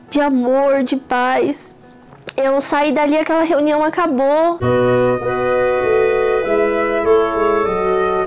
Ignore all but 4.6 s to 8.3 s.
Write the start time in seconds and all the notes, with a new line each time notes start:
4.60 B2 B3 F#4 D#5
5.20 B3 F#4 B4
5.82 A3
6.42 G#3 E4 E5
7.03 A3 A4 C#5
7.35 G#3
7.65 F#3 F#4 D#5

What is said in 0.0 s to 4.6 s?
de amor, de paz eu saí dali, aquela reunião acabou,